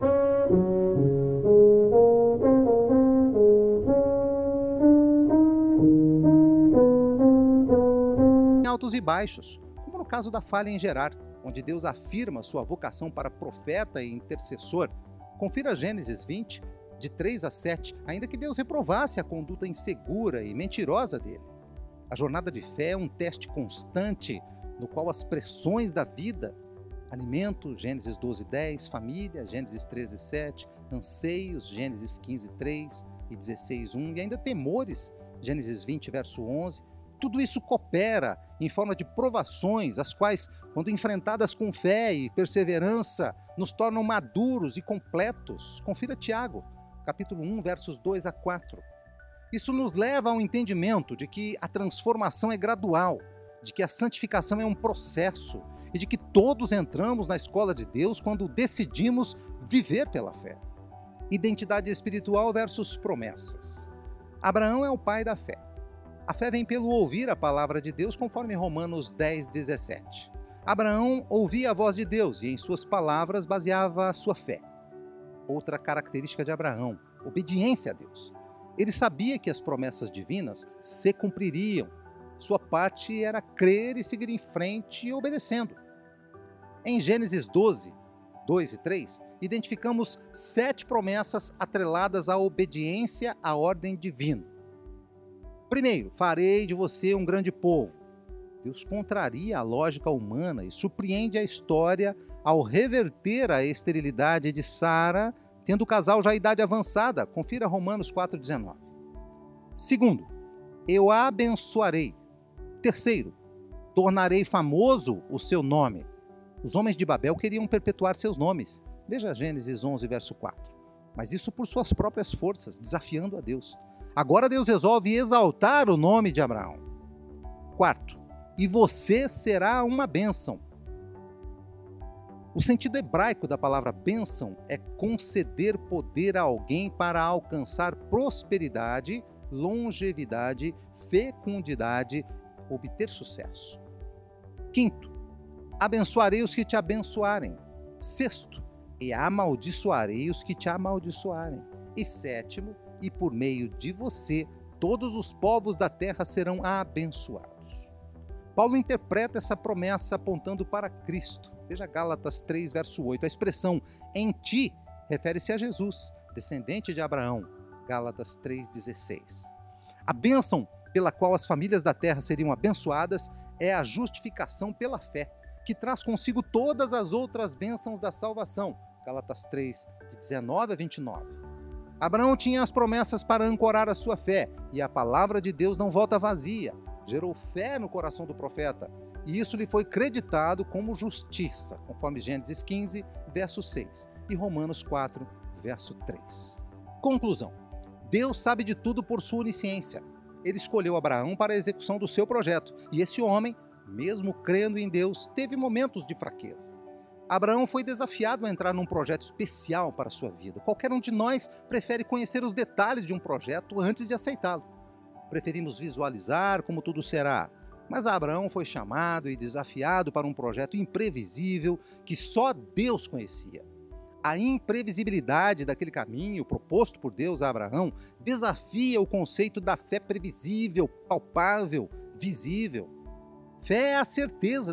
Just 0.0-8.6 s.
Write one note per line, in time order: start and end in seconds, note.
0.01 0.49 C#4
0.50 0.95 F#3
0.95 1.43 C#3
1.43 1.91 G#3
1.91 2.39 A#3
2.42 2.65 C4
2.65 2.88 A#3
2.88 3.33 C4
3.33 3.81 G#3
3.86 4.80 C#4
4.80 5.28 D4
5.29 5.77 D#4
5.78 6.23 D#3
6.23 6.71 D#4
6.73 7.18 B3
7.18 7.66 C4
7.68 8.16 B3
8.17 8.64 C4